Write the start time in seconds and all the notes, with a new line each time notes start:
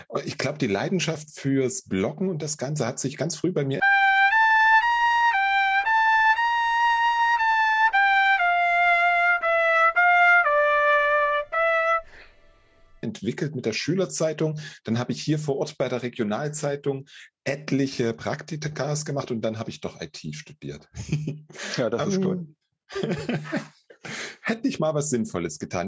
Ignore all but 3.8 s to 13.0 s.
3.80 G5
4.31 A5
4.81 A#5
5.32 G5
5.85 A5
6.36 A#5
7.39 A5
7.92 G5
8.38 F5
9.42 E5
9.95 F5
10.44 D5
11.52 E5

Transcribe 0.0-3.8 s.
Ich glaube, die Leidenschaft fürs Bloggen und das Ganze hat sich ganz früh bei mir